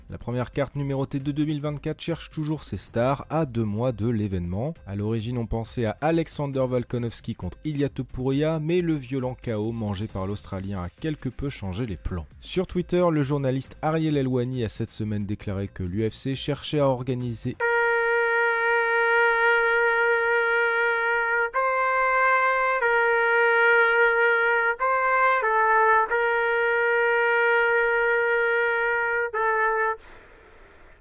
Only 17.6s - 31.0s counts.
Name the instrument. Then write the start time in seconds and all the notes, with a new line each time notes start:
trumpet
17.60 A#4
21.53 C5
22.81 A#4
24.79 C5
25.42 A4
26.10 A#4
29.33 A4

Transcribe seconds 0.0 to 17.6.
La première carte numérotée de 2024 cherche toujours ses stars à deux mois de l'événement. À l'origine, on pensait à Alexander Volkanovski contre Ilya Topuria, mais le violent chaos mangé par l'Australien a quelque peu changé les plans. Sur Twitter, le journaliste Ariel Elwani a cette semaine déclaré que l'UFC cherchait à organiser